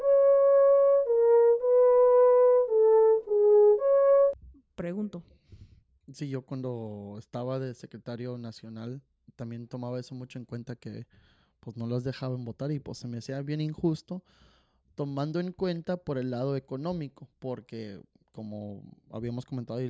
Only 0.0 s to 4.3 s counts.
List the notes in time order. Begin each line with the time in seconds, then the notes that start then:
0.00 C#5
1.06 A#4
1.59 B4
2.67 A4
3.27 G#4
3.77 C#5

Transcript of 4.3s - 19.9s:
pregunto. Sí, yo cuando estaba de secretario nacional también tomaba eso mucho en cuenta que pues no los dejaban votar y pues se me hacía bien injusto tomando en cuenta por el lado económico, porque como habíamos comentado y